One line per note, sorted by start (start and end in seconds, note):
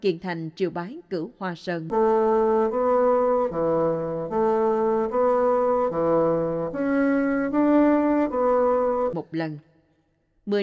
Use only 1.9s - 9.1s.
1.90 2.70 A3
2.70 3.50 B3
3.50 4.29 E3
4.29 5.09 A3
5.10 5.90 B3
5.90 6.70 E3
6.72 7.51 C#4
7.51 8.29 D4
8.29 9.09 B3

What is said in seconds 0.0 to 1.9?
kiền thành triều bái cửu hoa sơn